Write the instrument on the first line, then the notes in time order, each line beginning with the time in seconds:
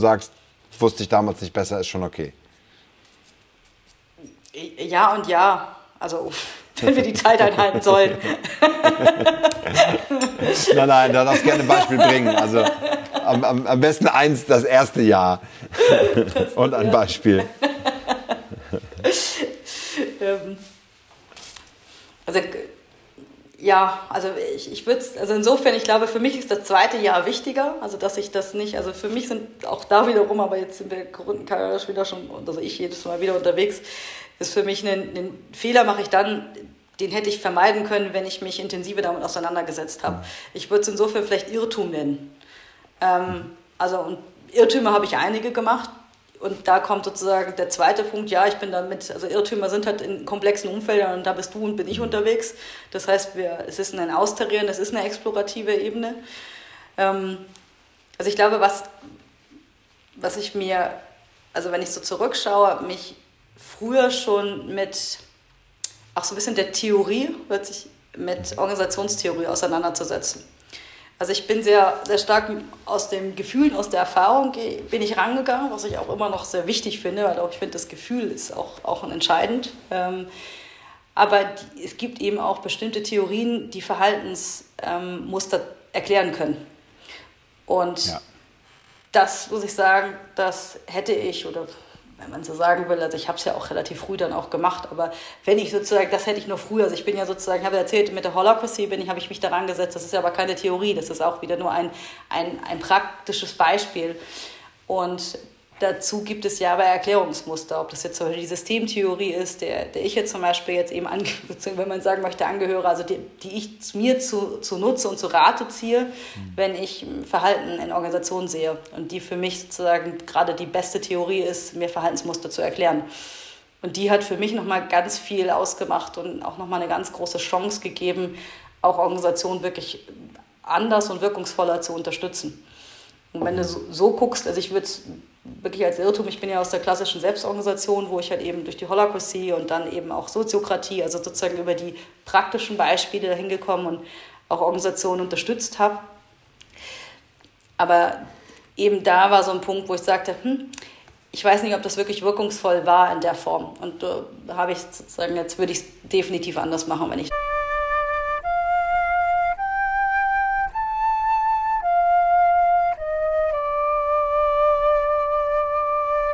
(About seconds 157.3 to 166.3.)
flute
157.30 D5
158.42 F5
159.56 G5
160.72 A5
161.81 F5
162.97 D#5
163.52 D5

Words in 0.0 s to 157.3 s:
sagst, wusste ich damals nicht besser, ist schon okay? Ja und ja. Also, wenn wir die Zeit einhalten sollen. nein, nein, da darfst du gerne ein Beispiel bringen. Also, am, am, am besten eins, das erste Jahr. und ein Beispiel. Ähm, also, ja, also ich, ich würde also insofern, ich glaube, für mich ist das zweite Jahr wichtiger, also dass ich das nicht, also für mich sind auch da wiederum, aber jetzt sind wir Grundkarriere wieder schon, also ich jedes Mal wieder unterwegs, ist für mich ein, ein Fehler mache ich dann, den hätte ich vermeiden können, wenn ich mich intensiver damit auseinandergesetzt habe. Ich würde es insofern vielleicht Irrtum nennen. Ähm, also und Irrtümer habe ich einige gemacht, und da kommt sozusagen der zweite Punkt, ja, ich bin damit, also Irrtümer sind halt in komplexen Umfeldern und da bist du und bin ich unterwegs. Das heißt, wir, es ist ein Austarieren, es ist eine explorative Ebene. Ähm, also ich glaube, was, was ich mir, also wenn ich so zurückschaue, mich früher schon mit, auch so ein bisschen der Theorie, wird sich mit Organisationstheorie auseinanderzusetzen. Also ich bin sehr, sehr stark aus dem Gefühl, aus der Erfahrung bin ich rangegangen, was ich auch immer noch sehr wichtig finde, weil auch ich finde, das Gefühl ist auch, auch entscheidend. Ähm, aber es gibt eben auch bestimmte Theorien, die Verhaltensmuster ähm, erklären können. Und ja. das muss ich sagen, das hätte ich oder wenn man so sagen will, also ich habe es ja auch relativ früh dann auch gemacht, aber wenn ich sozusagen, das hätte ich noch früher, also ich bin ja sozusagen, habe erzählt, mit der Holacracy bin ich, habe ich mich daran gesetzt, das ist ja aber keine Theorie, das ist auch wieder nur ein, ein, ein praktisches Beispiel. Und Dazu gibt es ja aber Erklärungsmuster, ob das jetzt zum Beispiel die Systemtheorie ist, der, der ich jetzt zum Beispiel jetzt eben, wenn man sagen möchte, angehöre, also die, die ich mir zu, zu Nutze und zu Rate ziehe, mhm. wenn ich Verhalten in Organisationen sehe. Und die für mich sozusagen gerade die beste Theorie ist, mir Verhaltensmuster zu erklären. Und die hat für mich nochmal ganz viel ausgemacht und auch nochmal eine ganz große Chance gegeben, auch Organisationen wirklich anders und wirkungsvoller zu unterstützen. Und wenn du so, so guckst, also ich würde es wirklich als Irrtum, ich bin ja aus der klassischen Selbstorganisation, wo ich halt eben durch die Holacracy und dann eben auch Soziokratie, also sozusagen über die praktischen Beispiele dahin gekommen und auch Organisationen unterstützt habe. Aber eben da war so ein Punkt, wo ich sagte, hm, ich weiß nicht, ob das wirklich wirkungsvoll war in der Form. Und da äh, habe ich sozusagen, jetzt würde ich es definitiv anders machen, wenn ich